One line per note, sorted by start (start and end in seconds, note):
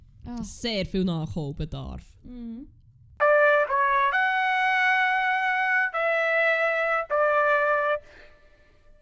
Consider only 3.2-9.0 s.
3.20 3.66 D5
3.69 4.12 C#5
4.12 5.93 F#5
5.93 7.07 E5
7.10 8.01 D5